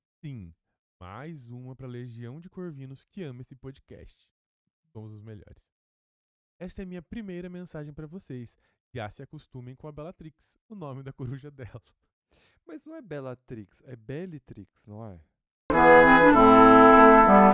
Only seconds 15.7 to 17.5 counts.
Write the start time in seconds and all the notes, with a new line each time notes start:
15.70 E3 B3 G#4 B4
16.04 C4
16.21 D4
16.31 A2 C4 E4 A4
16.96 A3
17.24 G3 B3